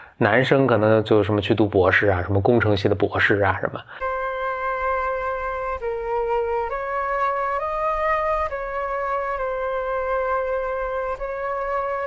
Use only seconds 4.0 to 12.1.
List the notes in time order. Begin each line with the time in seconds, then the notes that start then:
4.00 C5
5.81 A#4
6.69 C#5
7.59 D#5
8.49 C#5
9.37 C5
11.18 C#5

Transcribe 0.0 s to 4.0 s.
男生可能就什么去读博士啊，什么工程系的博士啊什么，